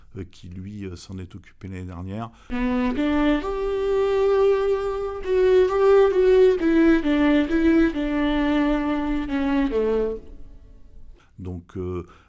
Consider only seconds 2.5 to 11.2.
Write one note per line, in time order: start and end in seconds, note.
2.50 2.95 B3
2.96 3.41 D4
3.41 5.22 G4
5.24 5.69 F#4
5.69 6.11 G4
6.11 6.56 F#4
6.60 7.03 E4
7.03 7.48 D4
7.48 7.93 E4
7.93 9.28 D4
9.28 9.71 C#4
9.71 10.16 A3